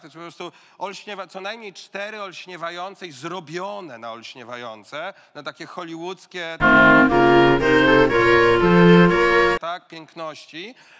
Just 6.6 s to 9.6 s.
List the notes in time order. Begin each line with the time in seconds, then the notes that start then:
6.60 D#3 A3 C4 F4
7.07 C#3 A#3 F4 A#4
7.60 C3 D#4 A#4 C5
7.86 A4
8.08 A#2 F4 A#4 C#5
8.60 F3 A4 C5
9.09 A#3 A#4 C#5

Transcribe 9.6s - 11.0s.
tak, piękności,